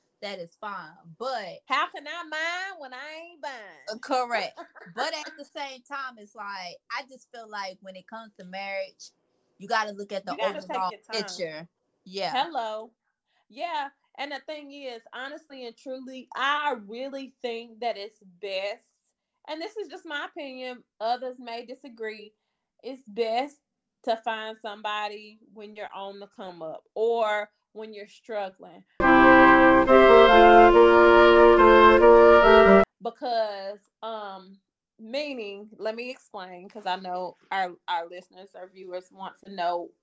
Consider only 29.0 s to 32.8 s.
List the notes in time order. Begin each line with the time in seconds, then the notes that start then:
29.00 C3 E4 G4 C5
29.85 C4 G4 C5 E5
30.07 A#3
30.28 A3 F4 F5
30.72 A#3 A#4 D5
31.56 A3 C5
31.99 A#3 A#4 D5
32.42 A3 G4 E5
32.65 G3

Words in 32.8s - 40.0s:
because um meaning let me explain because i know our our listeners our viewers want to know